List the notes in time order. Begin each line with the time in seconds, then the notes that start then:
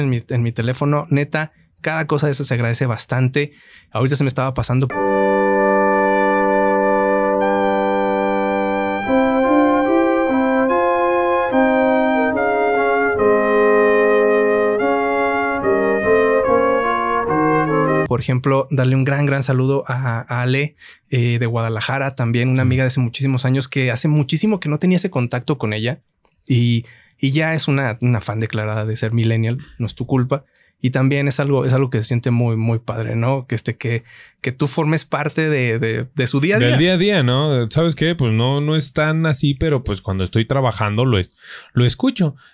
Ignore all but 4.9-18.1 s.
4.90 G3 D4 B4 D5
7.40 G5
9.03 C4 E4 C5
9.43 D4 F4
9.84 E4 G4
10.28 C4 E4
10.68 F4 G#5
11.50 C4 D#4 G5
12.14 A#4
12.31 C#4 G#4 F5
12.75 C#4
13.15 G#3 C4 D#5
14.78 C#4 F5
15.62 G3 A#4 D#5
16.01 A3 C4 C5
16.42 A#3 C#4 C#5
16.82 F4 A#4
17.27 D#3 F#4 C5
17.66 C4 A4 C#5
17.86 G4 D#5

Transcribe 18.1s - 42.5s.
por ejemplo, darle un gran, gran saludo a, a Ale eh, de Guadalajara, también una amiga de hace muchísimos años que hace muchísimo que no tenía ese contacto con ella y, y ya es una, una fan declarada de ser millennial, no es tu culpa. Y también es algo, es algo que se siente muy, muy padre, ¿no? Que este, que, que tú formes parte de, de, de su día a día. Del día a día, ¿no? ¿Sabes qué? Pues no, no es tan así, pero pues cuando estoy trabajando lo, es- lo escucho.